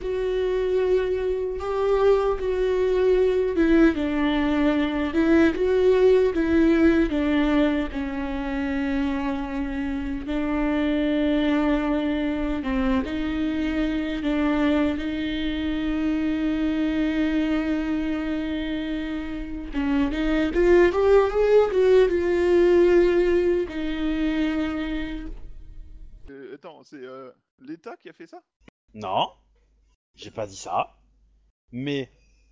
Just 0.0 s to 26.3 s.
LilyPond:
\new Staff \with { instrumentName = "viola" } { \time 4/4 \tempo 4 = 76 fis'2 g'4 fis'4~ | fis'8 e'8 d'4. e'8 fis'4 | e'4 d'4 cis'2~ | cis'4 d'2. |
c'8 dis'4. d'4 dis'4~ | dis'1~ | dis'4 cis'8 dis'8 f'8 g'8 gis'8 fis'8 | f'2 dis'2 | }